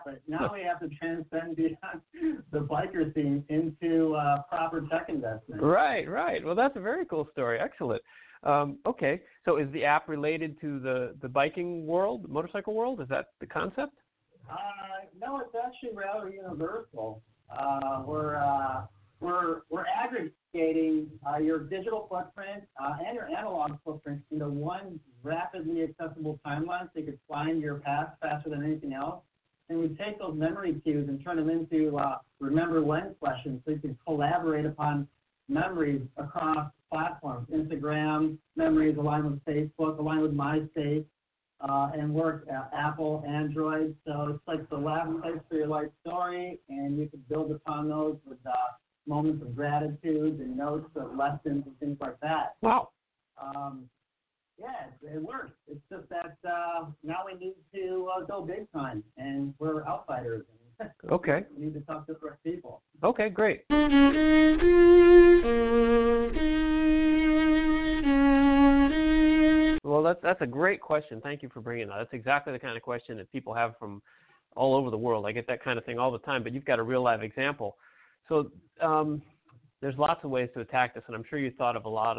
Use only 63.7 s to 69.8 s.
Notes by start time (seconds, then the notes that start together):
63.70 D4
63.90 C#4
64.12 D#4
64.61 F4
65.43 A#3
66.35 D#4
68.03 C#4
68.90 D#4